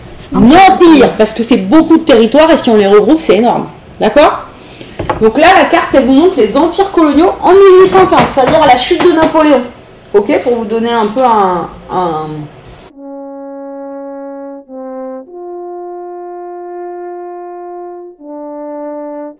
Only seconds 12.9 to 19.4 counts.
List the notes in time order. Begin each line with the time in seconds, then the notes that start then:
12.90 C#4
14.66 C4
15.26 F4
18.18 D4